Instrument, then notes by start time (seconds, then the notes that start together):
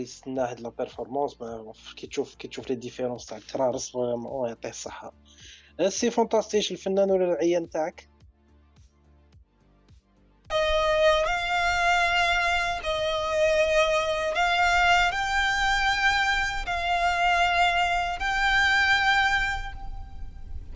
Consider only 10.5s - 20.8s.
violin
10.50 D#5
11.26 F5
12.83 D#5
14.34 F5
15.11 G5
16.66 F5
18.19 G5